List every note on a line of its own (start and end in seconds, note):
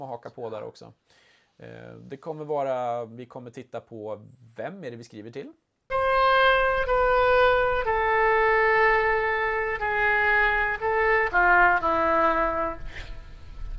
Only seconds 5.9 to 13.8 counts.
5.90 6.87 C5
6.87 7.85 B4
7.85 9.79 A4
9.79 10.78 G#4
10.80 11.30 A4
11.31 11.80 F4
11.80 12.79 E4